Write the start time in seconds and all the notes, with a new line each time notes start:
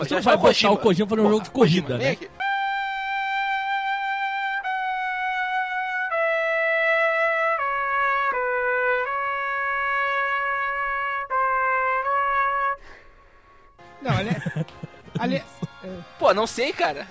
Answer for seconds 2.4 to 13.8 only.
2.40 G5
4.63 F#5
6.10 E5
7.58 C#5
8.32 B4
9.05 C#5
11.30 C5
12.03 C#5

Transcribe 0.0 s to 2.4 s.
Você não vai o botar o Kojima. Fazer um jogo de corrida, né?